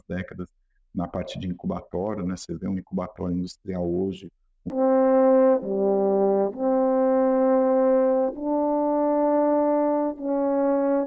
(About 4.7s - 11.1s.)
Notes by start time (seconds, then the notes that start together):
4.70 C4
5.63 G3
6.52 C4
8.35 D4
10.17 C#4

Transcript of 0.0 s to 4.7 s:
décadas na parte de incubatório, né? Você vê um incubatório industrial hoje, o